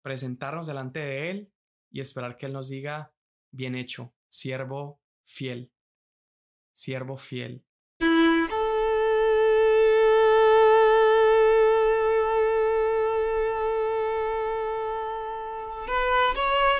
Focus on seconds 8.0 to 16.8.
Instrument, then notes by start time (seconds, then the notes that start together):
violin
8.01 E4
8.50 A4
15.87 B4
16.35 C#5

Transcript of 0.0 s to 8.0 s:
presentarnos delante de Él y esperar que Él nos diga, bien hecho, siervo fiel, siervo fiel,